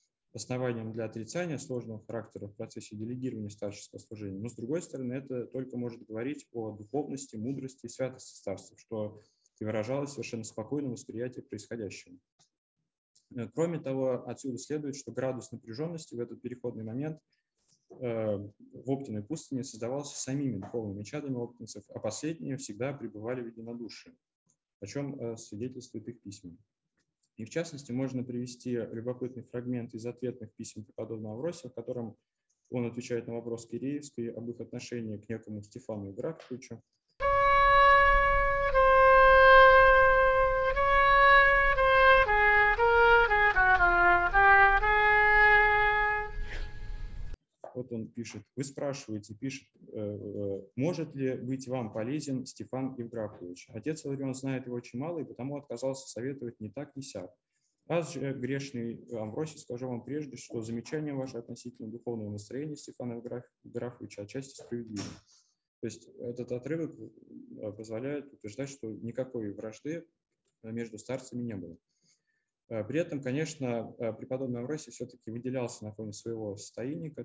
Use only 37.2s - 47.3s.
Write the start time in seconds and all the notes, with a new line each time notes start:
37.20 C#5
38.73 C5
40.74 C#5
41.76 C5
42.26 G#4
42.77 A#4
43.28 G#4
43.54 F#4
43.78 F4
44.32 G4
44.80 G#4